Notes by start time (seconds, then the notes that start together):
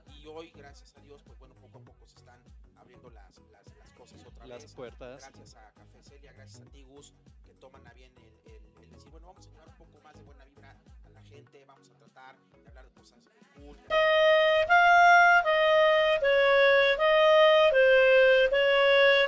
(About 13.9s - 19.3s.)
13.90 D#5
14.68 F5
15.43 D#5
16.21 C#5
16.98 D#5
17.71 C5
18.51 C#5